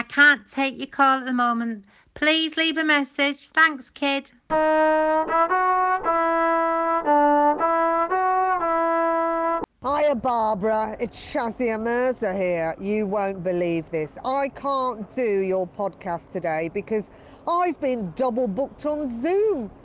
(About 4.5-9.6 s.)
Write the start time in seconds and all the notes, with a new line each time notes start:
4.50 D#4
5.28 E4
5.49 F#4
6.05 E4
7.04 D4
7.59 E4
8.09 F#4
8.60 E4